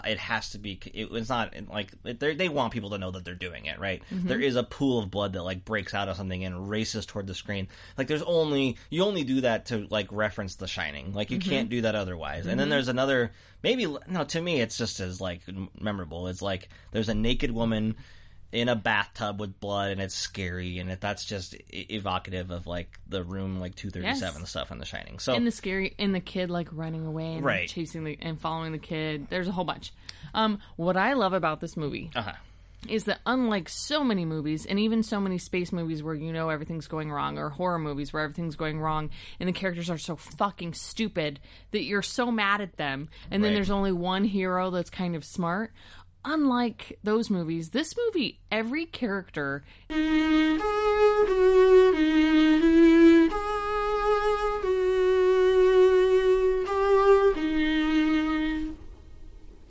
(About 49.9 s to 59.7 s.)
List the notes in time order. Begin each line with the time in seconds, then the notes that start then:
49.90 D#4
50.59 G#4
51.27 F#4
51.93 D#4
52.60 E4
53.30 G#4
54.63 F#4
56.66 G4
57.35 D#4